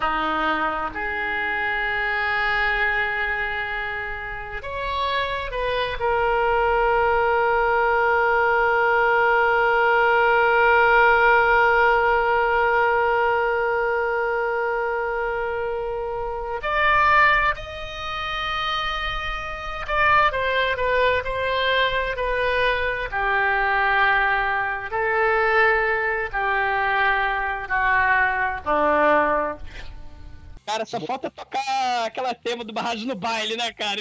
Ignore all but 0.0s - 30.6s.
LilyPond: \new Staff \with { instrumentName = "oboe" } { \time 4/4 \tempo 4 = 65 dis'4 gis'2.~ | gis'4 cis''4 b'8 ais'4.~ | ais'1~ | ais'1~ |
ais'2 d''4 dis''4~ | dis''4. d''8 c''8 b'8 c''4 | b'4 g'2 a'4~ | a'8 g'4. fis'4 d'4 | }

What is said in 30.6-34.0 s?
Cara, só falta tocar aquela tema do Barragem no baile, né, cara?